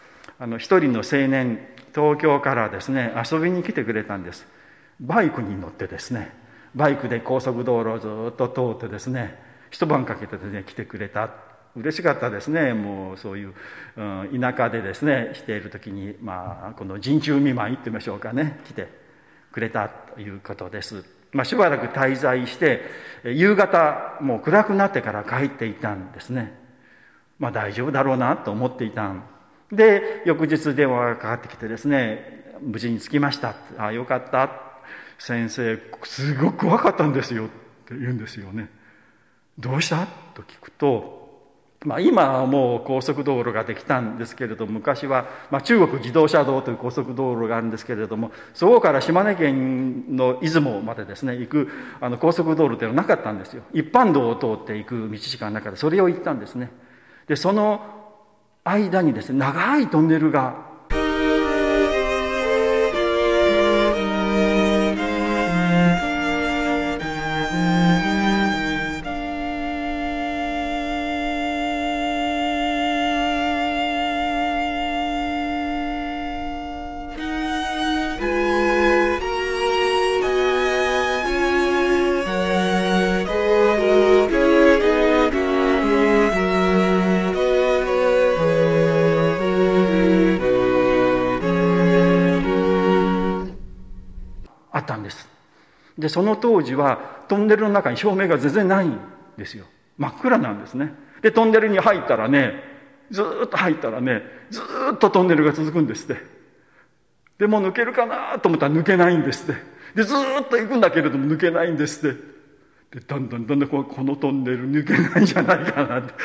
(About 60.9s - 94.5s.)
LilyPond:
<<
  \new Staff \with { instrumentName = "violin" } { \time 4/4 \tempo 4 = 59 dis''2 d''4 dis''4 | f''2 g''2 | f''1~ | f''1 |
fis''4 gis''4 ais''4 gis''4~ | gis''4 fis''4 dis''4 cis''8 dis''8 | e''2 dis''8 cis''4.~ | cis''4 b'4 cis''4 ais'4 | }
  \new Staff \with { instrumentName = "violin" } { \time 4/4 ais'4 c''4 f'4 ais'4 | c''4 ais'2.~ | ais'1~ | ais'1~ |
ais'4 b'4 ais'4 dis''4 | cis''2 b'8 ais'8 gis'4 | fis'8 gis'8 ais'4 b'2 | ais'4 fis'4 gis'4 fis'4 | }
  \new Staff \with { instrumentName = "viola" } { \time 4/4 g'4. a'8 ais'4 dis'4~ | dis'4 d'4 dis'2 | d'1~ | d'1 |
dis'4 f'4 fis'2 | f'4 ais'4 gis'8 fis'8 e'8 dis'8 | cis'4 fis'2 gis'4 | fis'8 e'8 dis'4 cis'2 | }
  \new Staff \with { instrumentName = "cello" } { \time 4/4 dis'8 d'8 c'4 ais8 gis8 g4 | gis8 f8 ais4 dis8 f8 g8 dis8 | ais1~ | ais1 |
dis'4 gis4 ais4 b4 | cis'4 fis4 gis4 cis'8 b8 | ais8 gis8 fis4 b4 e4 | fis4 b,4 f4 fis4 | }
>>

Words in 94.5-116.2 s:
あったんです。でその当時はトンネルの中に照明が全然ないんですよ。真っ暗なんですね。でトンネルに入ったらねずっと入ったらね、ずっとトンネルが続くんですって。でも抜けるかなと思ったら抜けないんですって。で、ずっと行くんだけれども抜けないんですって。で、だんだんだんだんこのトンネル抜けないんじゃないかなって。